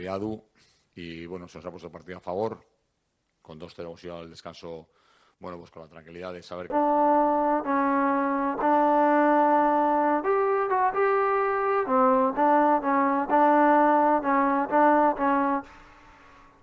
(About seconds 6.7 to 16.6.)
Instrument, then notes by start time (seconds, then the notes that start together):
trombone
6.70 D4
7.64 C#4
8.61 D4
10.23 G4
10.69 F#4
10.93 G4
11.86 C4
12.36 D4
12.81 C#4
13.30 D4
14.22 C#4
14.69 D4
15.16 C#4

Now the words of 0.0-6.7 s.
de Adu. Y bueno, se nos ha puesto el partido a favor. Con 2-0 hemos ido al descanso, bueno, pues con la tranquilidad de saber